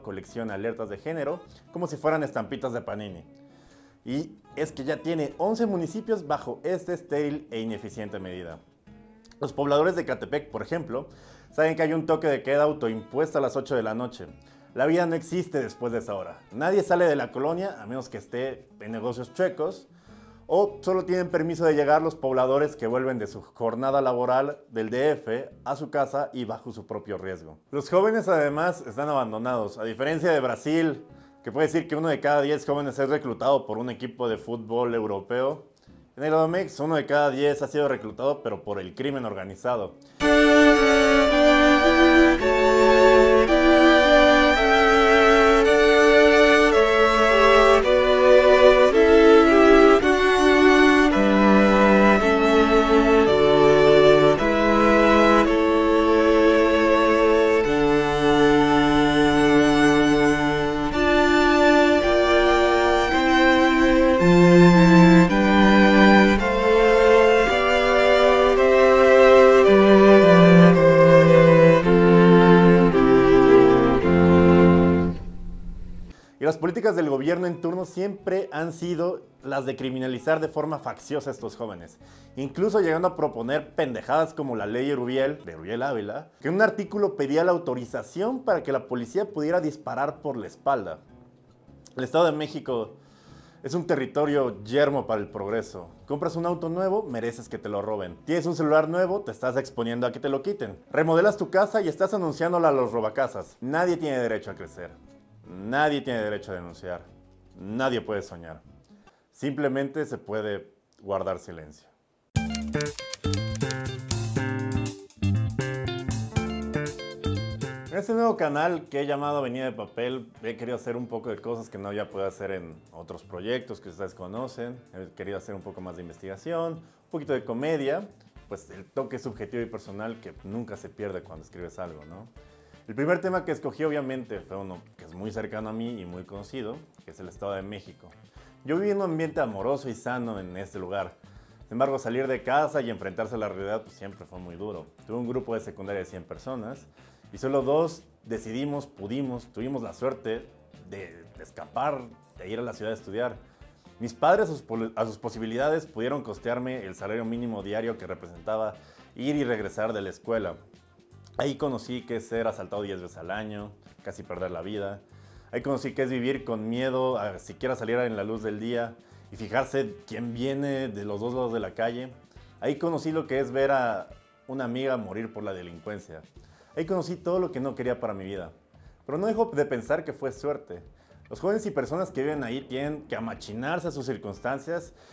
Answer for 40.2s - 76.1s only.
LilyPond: <<
  \new Staff \with { instrumentName = "violin" } { \time 4/4 \tempo 4 = 55 fis''4 g''4 a''4 g''4~ | g''4 fis''4 e''4 d''4 | e''4 fis''4 e''2 | d''4 e''4 cis''2 |
fis''2. a''4 | g''2 a''4 g''4 | f''2 e''4 d''4 | c''8 b'8 a'4 g'4 f'4 | }
  \new Staff \with { instrumentName = "violin" } { \time 4/4 d''2 cis''4 d''4 | e''4 d''4 cis''4 b'4 | a'8 g'8 fis'4 b'4 a'4~ | a'4 b'4 a'2~ |
a'2. d''4~ | d''4 c''2 b'4 | c''4 d''4 c''4 b'4 | c''4 f'4 e'4 c'4 | }
  \new Staff \with { instrumentName = "viola" } { \time 4/4 a'4 d'8 e'8 fis'4 e'8 d'8 | a'2~ a'8 g'8 fis'4 | e'4 d'2 cis'4 | fis'4 e'2. |
d'2. f'4~ | f'4 e'4 f'8 e'8 d'4 | a'4 g'2.~ | g'4 c'4. ais8 a4 | }
  \new Staff \with { instrumentName = "cello" } { \time 4/4 d'8 cis'8 b4 a4 b4 | cis'4 d'4 a4 b4 | cis'4 d'4 g4 a4 | d4 gis4 a2 |
d2. d'4 | ais4 c'4 f4 g4 | a4 b4 c'4 g8 f8 | e4 f4 c4 f,4 | }
>>